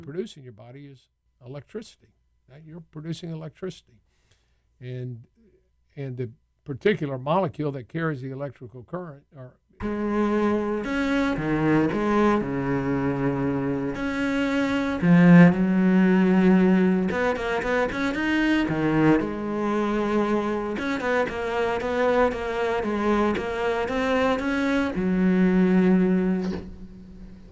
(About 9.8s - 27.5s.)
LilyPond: \new Staff \with { instrumentName = "cello" } { \time 4/4 \tempo 4 = 115 gis2 cis'4 dis4 | gis4 cis2. | cis'2 f4 fis4~ | fis2 b8 ais8 b8 cis'8 |
dis'4 dis4 gis2~ | gis4 cis'8 b8 ais4 b4 | ais4 gis4 ais4 c'4 | cis'4 fis2. | }